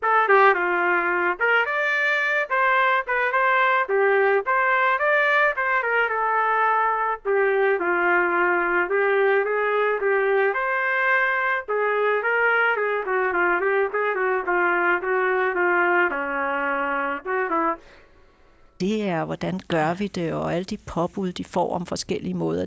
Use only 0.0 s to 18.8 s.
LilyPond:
\new Staff \with { instrumentName = "trumpet" } { \time 4/4 \tempo 4 = 108 a'8 g'8 f'4. ais'8 d''4~ | d''8 c''4 b'8 c''4 g'4 | c''4 d''4 c''8 ais'8 a'4~ | a'4 g'4 f'2 |
g'4 gis'4 g'4 c''4~ | c''4 gis'4 ais'4 gis'8 fis'8 | f'8 g'8 gis'8 fis'8 f'4 fis'4 | f'4 cis'2 fis'8 e'8 | }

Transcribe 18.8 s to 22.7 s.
det er, hvordan gør vi det, og alle de påbud, de får om forskellige måder,